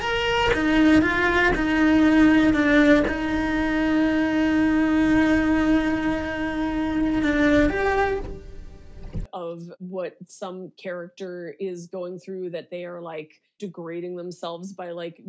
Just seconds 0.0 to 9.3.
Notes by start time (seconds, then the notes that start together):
0.00 A#4
0.53 D#4
1.02 F4
1.54 D#4
2.53 D4
3.07 D#4
7.22 D4
7.69 G4